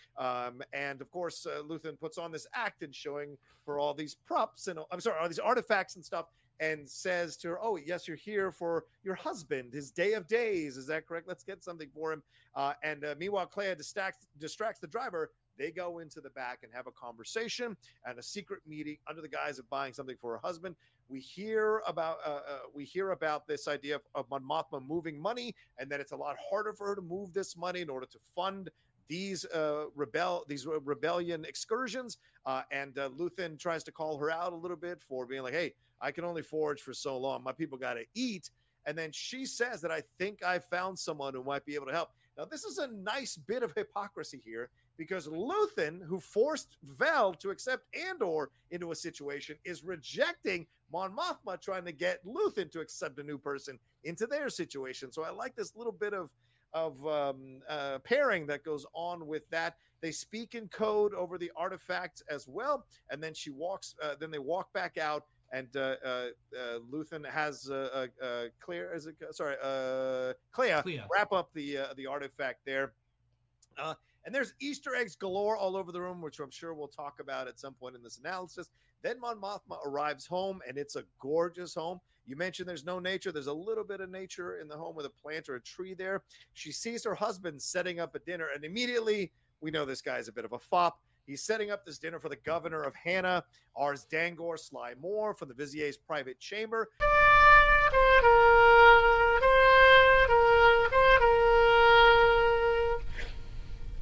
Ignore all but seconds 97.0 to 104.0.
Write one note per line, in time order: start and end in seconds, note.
97.00 97.90 D5
97.92 98.22 C5
98.22 99.41 A#4
99.41 100.28 C5
100.28 100.88 A#4
100.91 101.19 C5
101.19 102.99 A#4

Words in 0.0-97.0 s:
Um, and of course, uh, Luthen puts on this act and showing her all these props and I'm sorry, all these artifacts and stuff, and says to her, "Oh, yes, you're here for your husband, his day of days. Is that correct? Let's get something for him." Uh, and uh, meanwhile, Clea distracts distracts the driver. They go into the back and have a conversation and a secret meeting under the guise of buying something for her husband. We hear about uh, uh, we hear about this idea of, of moving money, and that it's a lot harder for her to move this money in order to fund these uh, rebel these rebellion excursions. Uh, and uh, Luthen tries to call her out a little bit for being like, "Hey, I can only forage for so long. My people got to eat." And then she says that I think I found someone who might be able to help. Now, this is a nice bit of hypocrisy here because Luthen, who forced Vel to accept Andor into a situation, is rejecting Mon Mothma trying to get Luthen to accept a new person into their situation. So I like this little bit of of um, uh, pairing that goes on with that. They speak in code over the artifact as well, and then she walks. Uh, then they walk back out, and uh, uh, uh, Luthen has uh, uh, uh, clear. Is it sorry? Uh, Clea, Clea. wrap up the uh, the artifact there. Uh, and there's Easter eggs galore all over the room, which I'm sure we'll talk about at some point in this analysis. Then Mon Mothma arrives home, and it's a gorgeous home. You mentioned there's no nature. There's a little bit of nature in the home with a plant or a tree there. She sees her husband setting up a dinner, and immediately we know this guy's a bit of a fop. He's setting up this dinner for the governor of Hannah, Ars Dangor Sly Moore from the Vizier's private chamber.